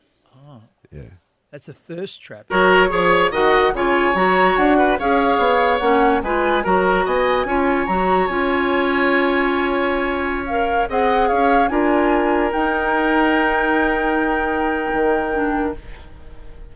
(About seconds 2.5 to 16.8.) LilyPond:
<<
  \new Staff \with { instrumentName = "flute" } { \time 4/4 \tempo 4 = 145 cis''2 fis''4 gis''4 | ais''4 fis''4 f''2 | fis''4 gis''4 ais''4 gis''4~ | gis''4 ais''4 gis''2~ |
gis''2.~ gis''16 f''8.~ | f''16 fis''4 f''4 gis''4.~ gis''16~ | gis''16 g''2.~ g''8.~ | g''1 | }
  \new Staff \with { instrumentName = "oboe" } { \time 4/4 ais'4 cis''4 dis''4 cis''4~ | cis''4. b'8 cis''2~ | cis''4 b'4 ais'4 dis''4 | cis''1~ |
cis''1~ | cis''16 dis''4 cis''4 ais'4.~ ais'16~ | ais'1~ | ais'1 | }
  \new Staff \with { instrumentName = "clarinet" } { \time 4/4 fis'4 gis'4 fis'4 f'4 | fis'2 gis'2 | cis'4 f'4 fis'2 | f'4 fis'4 f'2~ |
f'2.~ f'16 ais'8.~ | ais'16 gis'2 f'4.~ f'16~ | f'16 dis'2.~ dis'8.~ | dis'2. d'4 | }
  \new Staff \with { instrumentName = "bassoon" } { \time 4/4 fis4 f4 dis4 cis4 | fis4 d'4 cis'4 b4 | ais4 gis4 fis4 b4 | cis'4 fis4 cis'2~ |
cis'1~ | cis'16 c'4 cis'4 d'4.~ d'16~ | d'16 dis'2.~ dis'8.~ | dis'2 dis2 | }
>>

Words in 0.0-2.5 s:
Oh, Yeah, that's a thirst trap.